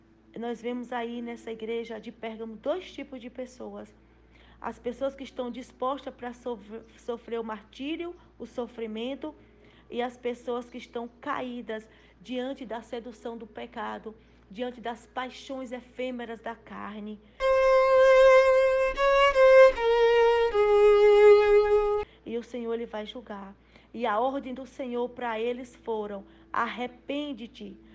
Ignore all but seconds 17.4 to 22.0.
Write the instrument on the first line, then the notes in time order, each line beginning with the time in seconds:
violin
17.40 C5
18.96 C#5
19.33 C5
19.75 A#4
20.50 G#4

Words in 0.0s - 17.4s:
nós vemos aí nessa igreja de Pérgamo dois tipos de pessoas as pessoas que estão dispostas para sofrer o martírio, o sofrimento, e as pessoas que estão caídas diante da sedução do pecado, diante das paixões efêmeras da carne.